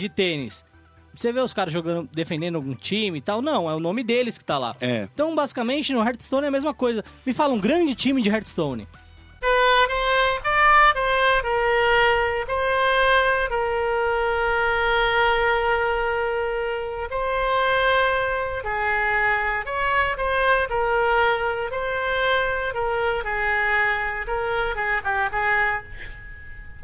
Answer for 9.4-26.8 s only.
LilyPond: \new Staff \with { instrumentName = "oboe" } { \time 4/4 \tempo 4 = 117 b'4 c''4 d''4 c''4 | ais'2 c''2 | ais'1~ | ais'2. c''4~ |
c''2 gis'2 | cis''4 c''4 ais'2 | c''2 ais'4 gis'4~ | gis'4 ais'4 gis'8 g'8 gis'4 | }